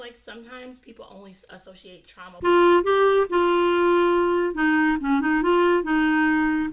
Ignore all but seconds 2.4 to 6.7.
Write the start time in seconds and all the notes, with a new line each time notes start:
2.42 F4
2.83 G4
3.29 F4
4.54 D#4
5.00 C#4
5.21 D#4
5.42 F4
5.83 D#4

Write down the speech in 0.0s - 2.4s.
like sometimes people only associate trauma